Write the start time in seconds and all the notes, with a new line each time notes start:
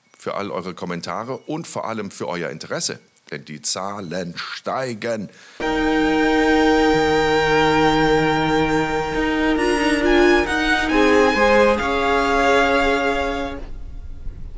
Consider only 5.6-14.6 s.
5.60 D#4 A#4 G5
6.93 D#3
9.14 D#4
9.56 D4 F4 A#5
9.77 D#4
10.01 F4 G#5
10.46 D#4 F#5
10.88 C4 G#4 G#5
11.33 G#3 G#4 C5
11.77 C#4 C#5 F5